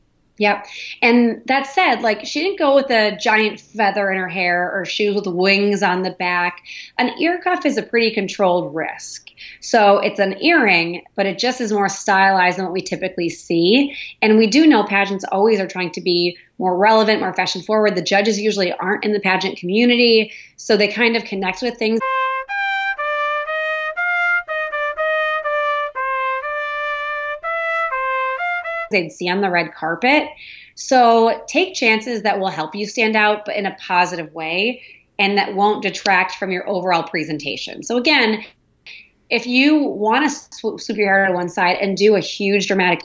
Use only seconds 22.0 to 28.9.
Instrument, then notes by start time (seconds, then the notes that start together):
trumpet
22.00 C5
22.48 G5
22.97 D5
23.46 D#5
23.96 F5
24.47 D#5
24.71 D5
24.96 D#5
25.43 D5
25.95 C5
26.42 D5
27.42 E5
27.90 C5
28.38 F5
28.63 E5